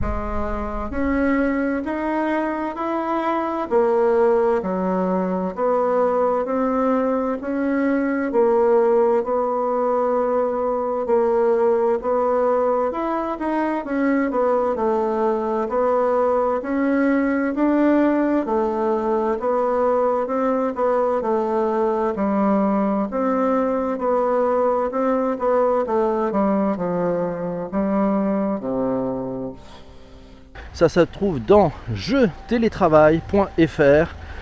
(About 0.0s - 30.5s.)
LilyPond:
\new Staff \with { instrumentName = "bassoon" } { \time 4/4 \tempo 4 = 65 gis4 cis'4 dis'4 e'4 | ais4 fis4 b4 c'4 | cis'4 ais4 b2 | ais4 b4 e'8 dis'8 cis'8 b8 |
a4 b4 cis'4 d'4 | a4 b4 c'8 b8 a4 | g4 c'4 b4 c'8 b8 | a8 g8 f4 g4 c4 | }